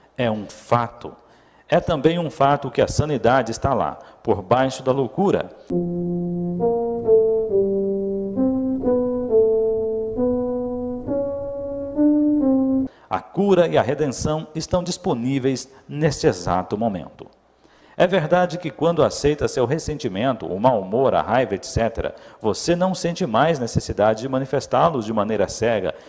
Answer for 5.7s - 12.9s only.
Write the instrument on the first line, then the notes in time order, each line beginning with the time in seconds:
tuba
5.70 F3
6.59 A#3
7.04 A3
7.49 G3
8.35 C4
8.83 B3
9.29 A3
10.16 B3
11.07 C#4
11.95 D4
12.40 C4